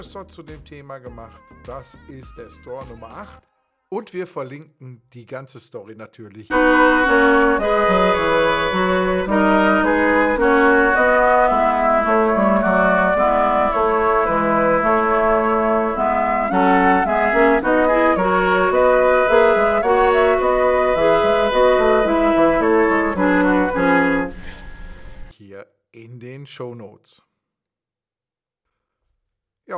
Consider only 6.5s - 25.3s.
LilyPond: <<
  \new Staff \with { instrumentName = "flute" } { \time 4/4 \tempo 4 = 108 b'4 cis''4 dis''4 cis''4~ | cis''4 dis''4 b'4 cis''4 | dis''4 e''4 cis''4 d''4~ | d''4 cis''4 b'4 cis''4~ |
cis''4 e''4 fis''4 e''4 | dis''4 cis''4 dis''4 e''4 | fis''8 e''8 dis''4 e''4 dis''4 | e''4 cis''4 b'2 | }
  \new Staff \with { instrumentName = "oboe" } { \time 4/4 fis'2 b'2~ | b'4 ais'4 gis'4 fis'4~ | fis'4 e'2 fis'4 | e'1~ |
e'2 a'4 gis'4 | fis'8 gis'8 ais'4 b'2 | cis''4 b'2.~ | b'4 a'4 gis'8 fis'8 gis'4 | }
  \new Staff \with { instrumentName = "clarinet" } { \time 4/4 dis'4 cis'4 gis'2 | fis'4 dis'2 cis'4 | b2 a2 | b4 a4 gis4 a4~ |
a4 b4 cis'4 b8 cis'8 | dis'8 e'8 fis'2 gis'4 | fis'2 gis'4 fis'4 | e'2 d'4 cis'4 | }
  \new Staff \with { instrumentName = "bassoon" } { \time 4/4 b4 ais4 gis8 fis8 e4 | fis4 g4 gis4 ais4 | b4 gis4 a8 g8 fis4 | gis4 a4 e4 a4~ |
a4 gis4 fis4 gis8 ais8 | b4 fis4 b4 ais8 gis8 | ais4 b4 e8 gis8 b8 a8 | gis8 e8 a8 gis8 fis4 f4 | }
>>